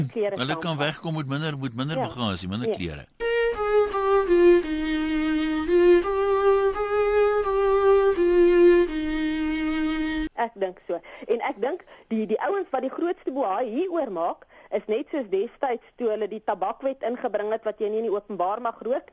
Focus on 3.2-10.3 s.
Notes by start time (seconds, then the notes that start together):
3.20 A#4
3.54 G#4
3.92 G4
4.26 F4
4.63 D#4
5.67 F4
6.03 G4
6.74 G#4
7.44 G4
8.16 F4
8.87 D#4